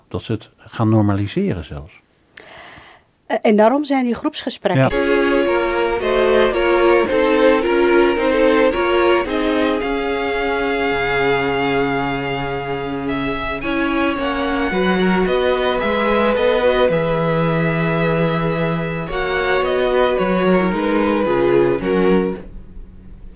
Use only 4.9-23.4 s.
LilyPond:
<<
  \new Staff \with { instrumentName = "violin" } { \time 4/4 \tempo 4 = 110 cis''2 dis''4 cis''4 | c''4 ais'4 c''4 cis''4 | dis''4 f''2.~ | f''2. e''4 |
gis''4 fis''2 dis''4 | e''4 dis''4 e''2~ | e''2 fis''4 dis''4 | cis''4 b'2 ais'4 | }
  \new Staff \with { instrumentName = "violin" } { \time 4/4 gis'4 ais'4 c''4 ais'4 | a'4 ais'4~ ais'16 a'8. ais'4 | gis'1~ | gis'1 |
cis''2 b'8 ais'8 b'4~ | b'1~ | b'2 cis''4. b'8~ | b'8 ais'4. gis'4 fis'4 | }
  \new Staff \with { instrumentName = "viola" } { \time 4/4 f'2 fis'4 f'4 | dis'4 f'4 dis'4 f'4 | dis'4 cis'2.~ | cis'1 |
e'4 cis'4 fis'2 | gis'4 a'8 fis'8 gis'2~ | gis'2 fis'2~ | fis'8. e'16 dis'4 f'4 cis'4 | }
  \new Staff \with { instrumentName = "cello" } { \time 4/4 cis'4 ais4 a4 ais4 | c'4 cis'4 c'4 ais4 | c'4 cis'2 cis4~ | cis1 |
cis'4 ais4 fis4 b4 | gis4 b4 e2~ | e2 ais4 b4 | fis4 gis4 cis4 fis4 | }
>>